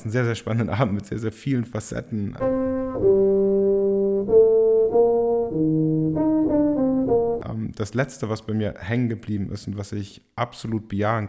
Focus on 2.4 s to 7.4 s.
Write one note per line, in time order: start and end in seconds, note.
2.40 2.99 C4
3.01 4.26 G3
4.28 4.90 A3
4.91 5.51 A#3
5.51 6.13 D#3
6.15 6.47 D#4
6.49 6.76 D4
6.76 7.07 C4
7.07 7.39 A#3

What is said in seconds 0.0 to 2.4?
es einen sehr, sehr spannenden Abend mit sehr, sehr vielen Facetten.